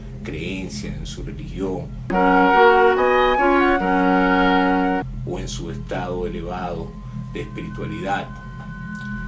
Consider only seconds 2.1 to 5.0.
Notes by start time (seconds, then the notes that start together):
2.10 F#3 C#4 A#4 F#5
2.53 A#3 F#4
2.95 B3 D#5 G#5
3.37 C#4 F4 C#5
3.58 F#5
3.79 F#3 C#4 A#4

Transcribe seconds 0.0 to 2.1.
creencia, en su religión